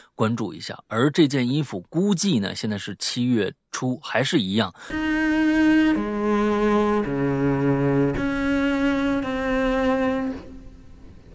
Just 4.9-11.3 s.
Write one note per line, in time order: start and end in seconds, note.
4.90 5.95 D#4
5.95 7.04 G#3
7.05 8.14 C#3
8.17 9.22 C#4
9.22 10.31 C4